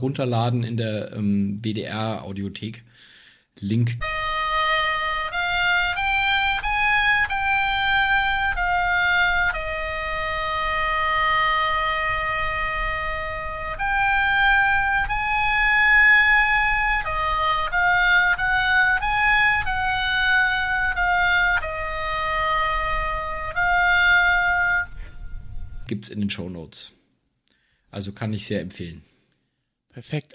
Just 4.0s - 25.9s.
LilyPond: \new Staff \with { instrumentName = "oboe" } { \time 4/4 \tempo 4 = 92 dis''2 f''4 g''4 | gis''4 g''2 f''4~ | f''8 dis''2.~ dis''8~ | dis''2. g''4~ |
g''4 gis''2. | dis''4 f''4 fis''4 gis''4 | fis''2 f''4 dis''4~ | dis''2 f''2 | }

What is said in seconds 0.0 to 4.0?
runterladen in der ähm, BDR-Audiothek. Link